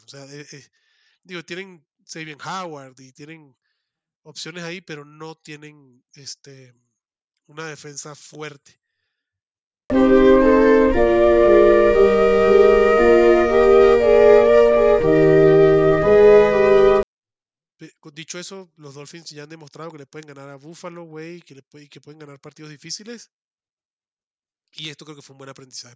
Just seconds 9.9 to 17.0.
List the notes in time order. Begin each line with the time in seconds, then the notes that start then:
9.90 C4 D#4 G4 C5
10.41 A4
10.90 A#3 F4 A#4 D5
11.44 G#3
11.93 G3 G4 D#5
12.46 G#3
12.96 A#3 F4
13.49 G4
13.98 G#4 D5
14.46 A#4
14.75 G#4
15.00 D#3 G4 D#5
16.01 G#3 G#4 B4
16.52 G4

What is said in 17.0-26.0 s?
Dicho eso, los Dolphins ya han demostrado que le pueden ganar a Buffalo, güey, que, le pueden ganar partidos difíciles. Y esto creo que fue un buen aprendizaje